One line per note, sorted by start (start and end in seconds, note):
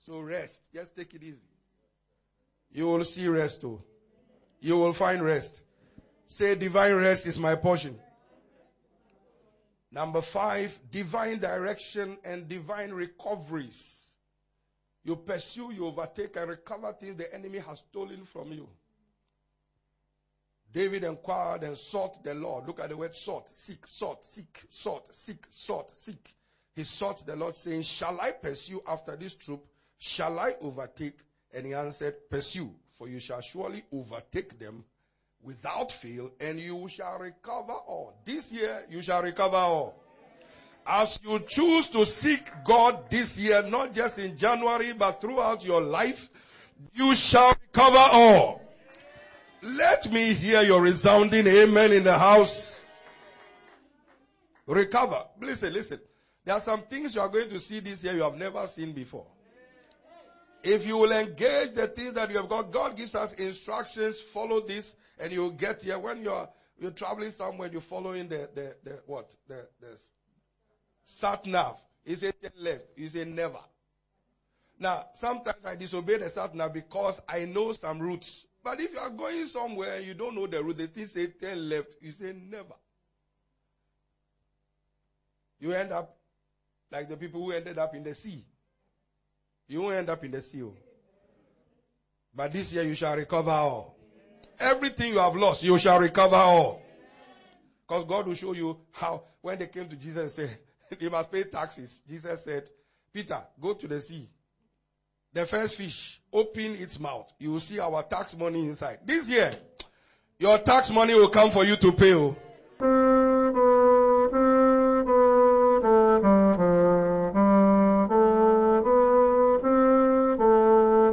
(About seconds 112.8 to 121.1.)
112.80 113.52 C4
113.52 114.28 B3
114.31 115.05 C4
115.05 115.81 B3
115.81 116.19 A3
116.22 116.57 G3
116.57 117.33 F3
117.33 118.08 G3
118.08 118.82 A3
118.82 119.58 B3
119.62 120.37 C4
120.37 121.13 A3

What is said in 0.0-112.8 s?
So rest. Just take it easy. You will see rest too. You will find rest. Say, divine rest is my portion. Number five, divine direction and divine recoveries. You pursue, you overtake and recover things the enemy has stolen from you. David inquired and sought the Lord. Look at the word sought, seek, sought, seek, sought, seek, sought, seek. He sought the Lord saying, shall I pursue after this troop? Shall I overtake? And he answered, pursue, for you shall surely overtake them without fail and you shall recover all. This year you shall recover all. As you choose to seek God this year, not just in January, but throughout your life, you shall recover all. Let me hear your resounding amen in the house. Recover. Listen, listen. There are some things you are going to see this year you have never seen before. If you will engage the things that you have got, God gives us instructions, follow this, and you'll get here. When you're, you're traveling somewhere, you're following the, the, the what? The, the sat nav. He said left. You say never. Now, sometimes I disobey the sat nav because I know some routes. But if you are going somewhere and you don't know the route, the thing say turn left. You say never. You end up like the people who ended up in the sea. You won't end up in the sea. Oh. But this year you shall recover all. Everything you have lost, you shall recover all. Because God will show you how, when they came to Jesus and said, they must pay taxes. Jesus said, Peter, go to the sea. The first fish, open its mouth. You will see our tax money inside. This year, your tax money will come for you to pay. Oh.